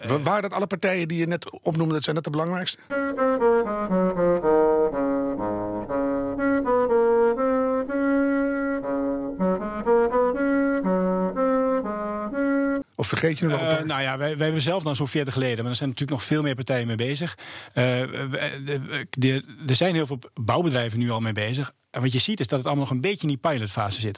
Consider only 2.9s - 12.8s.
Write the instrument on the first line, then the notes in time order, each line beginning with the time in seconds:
bassoon
2.90 C#4
3.17 C4
3.39 A#3
3.64 G#3
3.88 F#3
4.15 F3
4.41 D#3
4.90 C#3
5.36 G#2
5.87 C#3
6.36 C#4
6.64 B3
6.88 A#3
7.35 C4
7.87 C#4
8.81 C#3
9.38 F#3
9.58 G#3
9.84 A#3
10.09 B3
10.33 C#4
10.83 F#3
11.35 C4
11.82 G#3
12.31 C#4